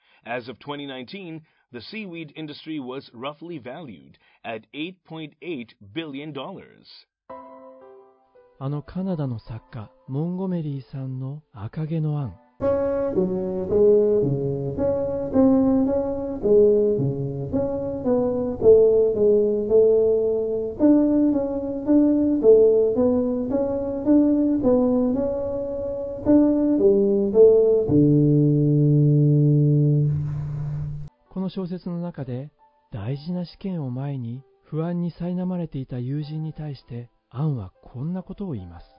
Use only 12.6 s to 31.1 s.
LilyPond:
\new Staff \with { instrumentName = "tuba" } { \time 4/4 \tempo 4 = 110 cis'4 fis4 gis4 cis4 | cis'4 c'4 cis'4 gis4 | cis4 cis'4 b4 a4 | gis4 a2 d'4 |
cis'4 d'4 a4 b4 | cis'4 d'4 b4 cis'4~ | cis'4 d'4 g4 a4 | d1 | }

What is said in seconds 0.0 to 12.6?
As of 2019, the seaweed industry was roughly valued at $8.8 billion. あのカナダの作家、モンゴメリーさんの赤毛のアン。